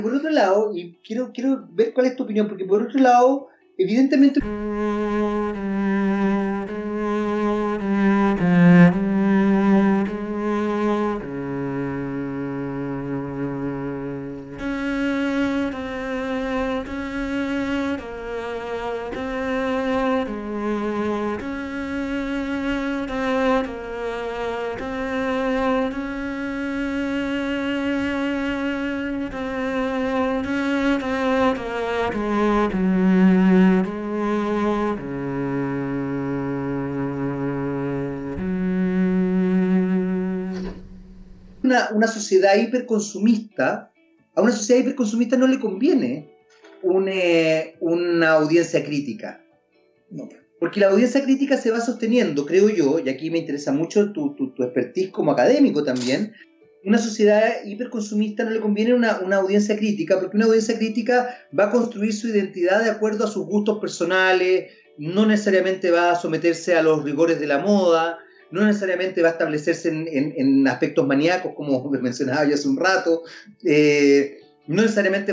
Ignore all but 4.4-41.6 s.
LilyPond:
\new Staff \with { instrumentName = "cello" } { \time 4/4 \tempo 4 = 53 gis4 g4 gis4 g8 f8 | g4 gis4 cis2~ | cis4 cis'4 c'4 cis'4 | ais4 c'4 gis4 cis'4~ |
cis'8 c'8 ais4 c'4 cis'4~ | cis'2 c'4 cis'8 c'8 | ais8 gis8 fis4 gis4 cis4~ | cis2 fis2 | }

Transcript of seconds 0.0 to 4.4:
por otro lado, y quiero, quiero ver cuál es tu opinión, porque por otro lado, evidentemente